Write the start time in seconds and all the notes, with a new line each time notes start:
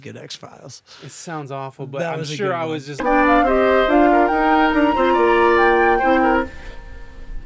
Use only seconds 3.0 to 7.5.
3.00 B3 D4 D5 G5
3.27 F5
3.41 C4 G4 C5
3.48 D#5
3.87 D4 F4 F5
4.12 A#4
4.27 D#4 G5
4.71 D4 A#5
4.95 C4 F4 C5
5.13 A#3 D5
5.56 G5
5.98 C4 E4 C5
6.22 A#4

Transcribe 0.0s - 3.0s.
good X Files. it sounds awful, but That I'm sure I was just